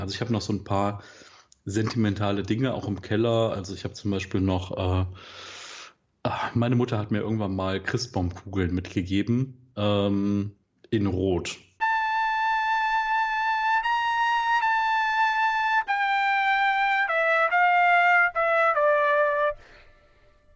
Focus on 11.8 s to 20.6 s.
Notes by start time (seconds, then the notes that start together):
11.80 A5
13.83 A#5
14.61 A5
15.87 G5
17.08 E5
17.51 F5
18.34 E5
18.74 D5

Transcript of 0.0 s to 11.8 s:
Also ich habe noch so ein paar sentimentale Dinge auch im Keller. Also ich habe zum Beispiel noch, äh, ah, meine Mutter hat mir irgendwann mal Christbaumkugeln mitgegeben ähm, in Rot.